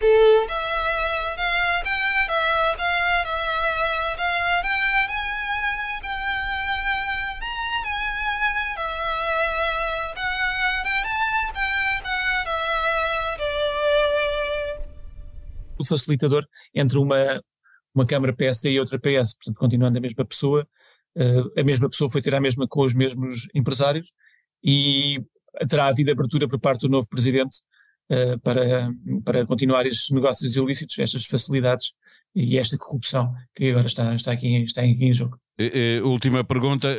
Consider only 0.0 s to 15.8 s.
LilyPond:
\new Staff \with { instrumentName = "violin" } { \time 4/4 \tempo 4 = 130 a'4 e''2 f''4 | g''4 e''4 f''4 e''4~ | e''4 f''4 g''4 gis''4~ | gis''4 g''2. |
ais''4 gis''2 e''4~ | e''2 fis''4. g''8 | a''4 g''4 fis''4 e''4~ | e''4 d''2. | }